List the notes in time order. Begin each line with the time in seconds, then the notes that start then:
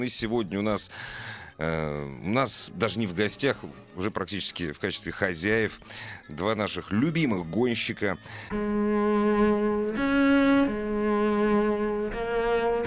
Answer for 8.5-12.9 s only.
8.51 G#3
9.97 C#4
10.67 G#3
12.12 A#3